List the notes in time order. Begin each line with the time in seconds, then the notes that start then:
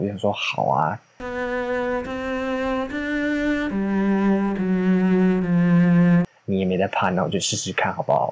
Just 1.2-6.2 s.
1.20 B3
2.05 C4
2.90 D4
3.70 G3
4.57 F#3
5.42 F3